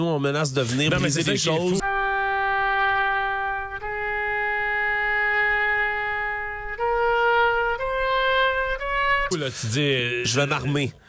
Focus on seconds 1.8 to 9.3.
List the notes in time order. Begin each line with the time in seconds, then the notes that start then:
1.80 G4
3.80 G#4
6.78 A#4
7.78 C5
8.79 C#5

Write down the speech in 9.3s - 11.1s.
fou, là. Tu dis, euh, Je vais m'armer.